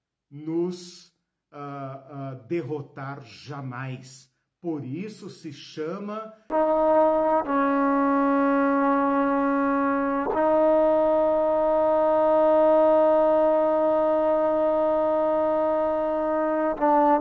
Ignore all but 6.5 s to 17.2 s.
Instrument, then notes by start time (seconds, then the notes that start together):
trombone
6.50 D#4
7.44 C#4
10.33 D#4
16.76 D4